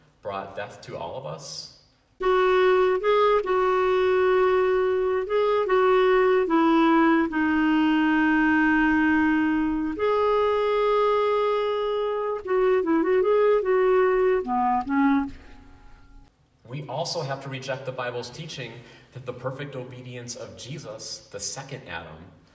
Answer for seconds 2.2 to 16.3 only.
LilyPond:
\new Staff \with { instrumentName = "clarinet" } { \time 4/4 \tempo 4 = 147 fis'2 gis'4 fis'4~ | fis'2.~ fis'8 gis'8~ | gis'8 fis'2 e'4.~ | e'8 dis'2.~ dis'8~ |
dis'2. gis'4~ | gis'1~ | gis'4 fis'4 e'8 fis'8 gis'4 | fis'2 b4 cis'4 | }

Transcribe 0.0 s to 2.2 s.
brought death to all of us,